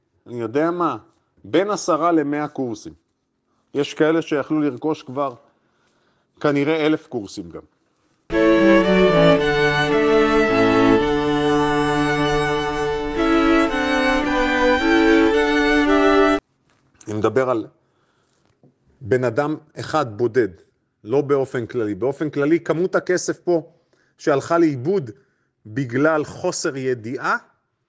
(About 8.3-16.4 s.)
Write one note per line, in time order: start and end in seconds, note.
8.30 8.57 A3
8.30 8.84 E4
8.30 14.25 A4
8.30 8.84 C#5
8.59 8.80 G3
8.80 9.07 F#3
8.80 9.11 F#4
8.80 9.38 D5
9.09 9.36 E3
9.09 9.38 C#4
9.37 9.91 D3
9.37 10.47 D4
9.37 9.91 F#5
9.91 10.46 A3
9.91 10.99 E5
10.47 10.99 A2
10.47 10.97 C#4
10.97 13.16 D3
10.97 13.13 D4
10.97 13.17 F#5
13.16 13.68 C#4
13.16 13.70 E4
13.16 13.69 E5
13.68 14.22 C4
13.68 14.79 D4
13.68 14.23 F#5
14.25 14.79 B3
14.25 14.79 B4
14.25 15.33 G5
14.79 15.31 C#4
14.79 15.33 E4
14.79 15.85 A4
15.31 16.39 D4
15.31 15.87 F#5
15.85 16.39 G4
15.85 16.39 E5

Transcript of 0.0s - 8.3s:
אני יודע מה, בין עשרה למאה קורסים. יש כאלה שיכלו לרכוש כבר כנראה אלף קורסים גם.